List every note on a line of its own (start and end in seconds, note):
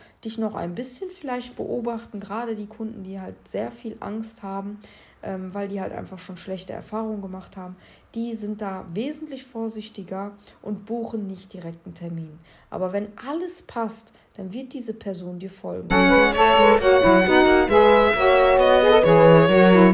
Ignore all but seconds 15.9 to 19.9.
15.90 16.10 F#3
15.90 16.34 C#4
15.90 16.09 A4
15.90 16.33 F#5
16.09 16.35 G#3
16.09 16.31 B4
16.33 16.56 A3
16.33 16.80 A4
16.33 16.77 C#5
16.33 16.59 C#5
16.56 16.78 G#3
16.56 16.80 B4
16.78 17.00 A#3
16.78 17.00 F#4
16.78 17.24 C#5
16.78 17.69 F#5
17.00 17.26 F#3
17.00 17.23 E4
17.24 17.45 B3
17.24 17.69 D#4
17.24 17.67 F#4
17.45 17.67 A#3
17.67 18.13 G#3
17.67 18.14 G#4
17.67 18.12 B4
17.67 18.58 E5
18.14 18.57 A#3
18.14 18.83 F#4
18.14 18.83 C#5
18.57 19.02 B3
18.57 19.03 D#5
18.83 18.90 G#4
18.83 19.48 B4
18.90 19.01 A4
19.03 19.48 E3
19.03 19.49 G#4
19.03 19.93 C#5
19.48 19.93 F#3
19.48 19.72 F#4
19.48 19.93 A#4
19.72 19.93 E4